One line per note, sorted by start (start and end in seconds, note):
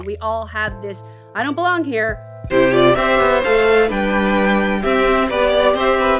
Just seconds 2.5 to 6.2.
2.50 2.96 C3
2.50 2.72 E4
2.50 2.95 G4
2.50 2.73 C5
2.72 2.95 F4
2.72 2.94 D5
2.94 3.19 C4
2.94 3.42 G4
2.94 3.87 C5
2.94 3.41 E5
3.19 3.43 B3
3.43 3.90 A3
3.43 3.88 A4
3.43 3.90 F5
3.87 4.83 G3
3.87 4.81 D4
3.87 4.80 B4
3.87 4.82 G5
4.80 5.29 C4
4.80 5.30 C4
4.80 5.27 G4
4.80 5.28 E5
5.29 5.74 B3
5.29 6.19 G4
5.29 5.49 B4
5.29 5.76 D5
5.49 5.72 D5
5.74 6.19 C4
5.74 5.97 C5
5.74 6.19 E5
6.00 6.19 B4